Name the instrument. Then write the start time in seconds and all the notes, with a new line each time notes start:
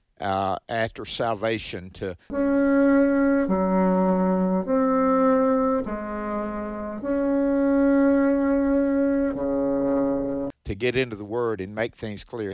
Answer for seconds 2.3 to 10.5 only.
bassoon
2.30 C#4
3.47 F#3
4.65 C4
5.85 G#3
7.01 C#4
9.34 C#3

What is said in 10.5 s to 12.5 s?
to get into the Word and make things clear.